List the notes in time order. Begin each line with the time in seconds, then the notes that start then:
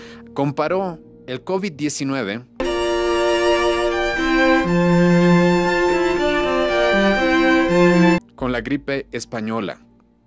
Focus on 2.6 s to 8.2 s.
2.60 A#3 F4 D5 A#5
3.90 G5
4.16 C4 E4 C5
4.64 F3 F4 A5
5.64 F4
5.92 E4
6.18 D4 D5
6.43 C4
6.68 A#3 G5
6.93 G3
7.15 C4 E4 C5
7.68 F3 F4 A5
7.93 E4